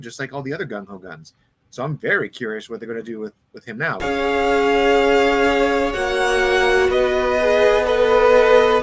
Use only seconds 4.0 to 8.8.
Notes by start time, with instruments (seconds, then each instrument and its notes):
4.00 cello C#4, viola G#4, violin C#5 F5
5.92 cello A#3, viola F#4, violin F#5
6.88 cello B3, violin B4 D#5
7.40 viola G#4
7.85 viola A4, violin B4 D#5